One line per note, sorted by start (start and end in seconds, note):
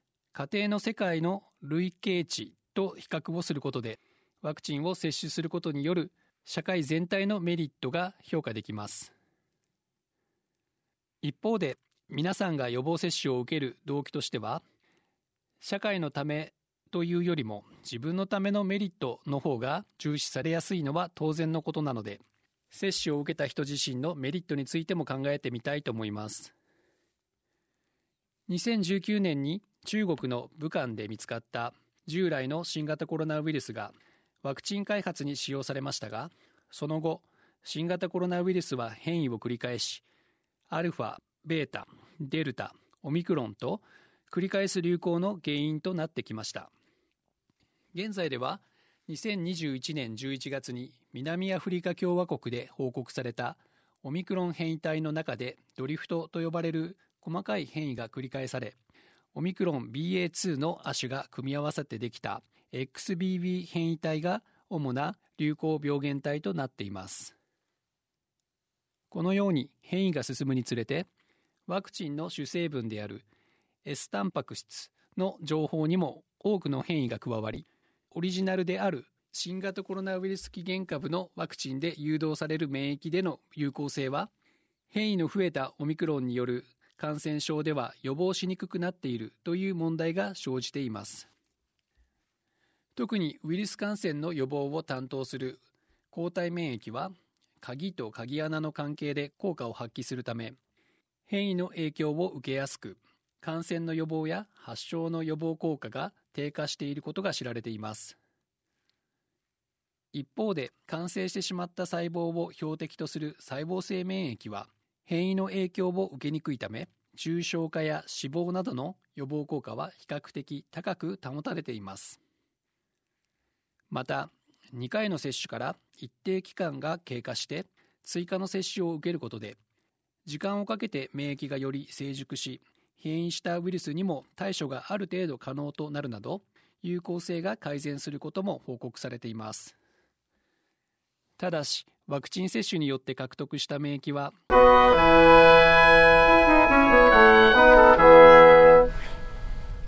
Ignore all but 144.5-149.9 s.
144.50 144.94 B3
144.50 144.92 F#4
144.50 146.67 B4
144.50 144.96 D#5
144.92 146.25 E3
144.92 147.53 E4
144.92 147.11 G#5
146.27 146.46 E4
146.46 146.68 D#4
146.69 146.89 C#4
146.69 147.56 C#5
146.89 147.11 B3
147.11 147.52 A3
147.11 147.97 F#5
147.52 147.96 B3
147.52 147.99 D#4
147.52 147.76 B4
147.76 147.96 A4
147.96 148.84 E3
147.96 148.87 B3
147.96 148.83 G#4
147.96 148.84 E5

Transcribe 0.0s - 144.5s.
家庭の世界の累計値と比較をすることでワクチンを接種することによる社会全体のメリットが評価できます。一方で皆さんが予防接種を受ける動機としては社会のためというよりも自分のためのメリットの方が重視されやすいのは当然のことなので接種を受けた人自身のメリットについても考えてみたいと思います。2019年に中国の武漢で見つかった 従来の新型コロナウイルスがワクチン開発に使用されましたがその後新型コロナウイルスは変異を繰り返しアルファ、ベータ、デルタ、オミクロンと繰り返す流行の原因となってきました。現在では 2021年11月に南アフリカ共和国で報告された オミクロン変異体の中でドリフトと呼ばれる細かい変異が繰り返され オミクロン BA.2 の亜種が組み合わさってできた XBB 変異体が主な流行病原体となっています。このように変異が進むにつれてワクチンの主成分である S タンパク質の情報にも多くの変異が加わり オリジナルである新型コロナウイルス起源株のワクチンで誘導される免疫での有効性は変異の増えたオミクロンによる感染症では予防しにくくなっているという問題が生じています。特にウイルス感染の予防を担当する抗体免疫は鍵と鍵穴の関係で効果を発揮するため変異の影響を受けやすく感染の予防や発症の予防効果が低下していることが知られています。一方で感染してしまった細胞を標的とする細胞性免疫は変異の影響を受けにくいため重症化や死亡などの予防効果は比較的高く保たれています。また 2回の接種から一定期間が経過して 追加の接種を受けることで時間をかけて免疫がより成熟し変異したウイルスにも対処がある程度可能となるなど有効性が改善することも報告されています。ただしワクチン接種によって獲得した免疫は